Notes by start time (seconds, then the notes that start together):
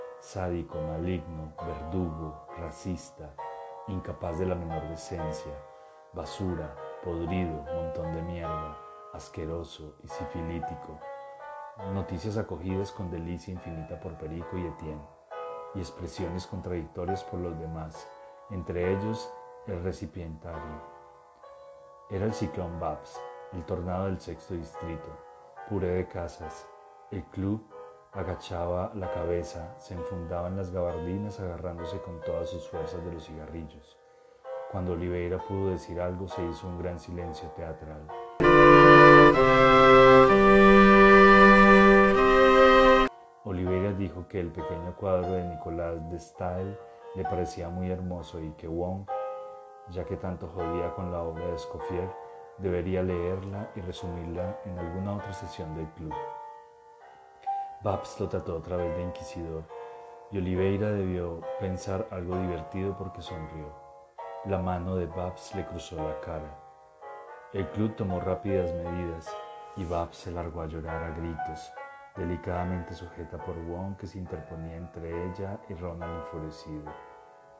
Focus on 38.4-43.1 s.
38.40 D3 F4 B4 D5
39.33 C3 G4 C5 E5
40.28 G3 B4 D5
42.14 C4 C5 D#5